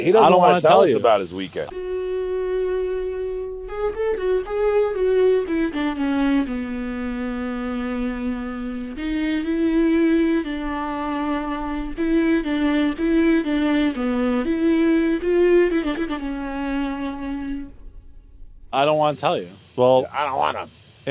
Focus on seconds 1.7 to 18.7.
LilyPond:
\new Staff \with { instrumentName = "viola" } { \time 4/4 \tempo 4 = 120 fis'1 | gis'8 a'8 fis'8 gis'4 fis'4 e'8 | d'8 cis'4 b2~ b8~ | b2~ b8 dis'4 e'8~ |
e'4. d'2~ d'8~ | d'8 e'4 d'4 e'4 d'8~ | d'8 b4 e'4. f'4 | e'16 d'16 e'16 d'16 cis'2. | }